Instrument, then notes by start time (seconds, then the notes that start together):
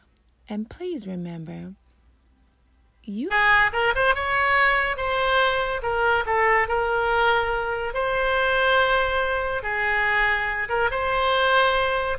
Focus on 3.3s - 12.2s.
oboe
3.30 G#4
3.72 A#4
3.95 C5
4.15 C#5
4.97 C5
5.82 A#4
6.26 A4
6.67 A#4
7.94 C5
9.62 G#4
10.68 A#4
10.90 C5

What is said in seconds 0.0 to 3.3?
And please remember, you